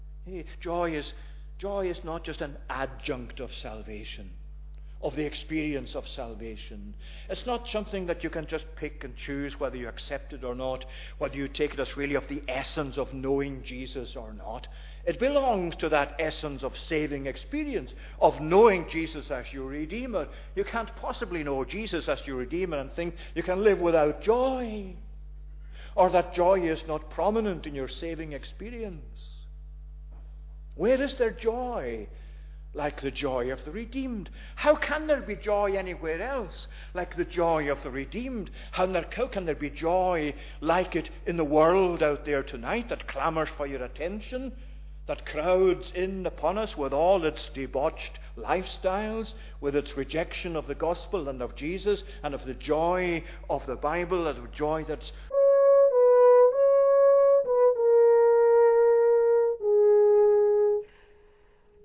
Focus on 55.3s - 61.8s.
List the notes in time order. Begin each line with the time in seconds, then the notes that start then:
55.30 C#5
55.90 B4
56.51 C#5
57.45 B4
57.75 A#4
59.60 G#4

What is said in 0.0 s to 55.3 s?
Joy is, joy is not just an adjunct of salvation of the experience of salvation. It's not something that you can just pick and choose whether you accept it or not, whether you take it as really of the essence of knowing Jesus or not. It belongs to that essence of saving experience, of knowing Jesus as your Redeemer. You can't possibly know Jesus as your Redeemer and think you can live without joy, or that joy is not prominent in your saving experience. Where is there joy? Like the joy of the redeemed. How can there be joy anywhere else like the joy of the redeemed? How, can there be joy like it in the world out there tonight that clamours for your attention? That crowds in upon us with all its debauched lifestyles, with its rejection of the gospel and of Jesus, and of the joy of the Bible, and the joy that's